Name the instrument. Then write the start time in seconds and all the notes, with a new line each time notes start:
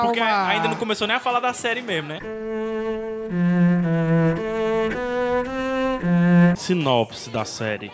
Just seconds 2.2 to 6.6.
cello
2.22 A3
3.30 F3
3.83 E3
4.36 A3
4.93 B3
5.45 C4
6.02 F3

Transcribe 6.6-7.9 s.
Sinopse da série.